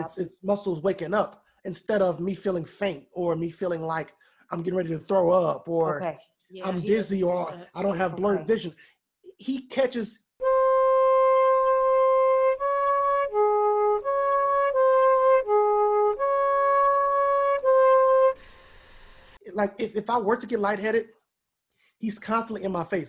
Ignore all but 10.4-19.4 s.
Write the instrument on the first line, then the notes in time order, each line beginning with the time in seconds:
saxophone
10.40 C5
12.57 C#5
13.28 G#4
14.01 C#5
14.72 C5
15.42 G#4
16.16 C#5
17.62 C5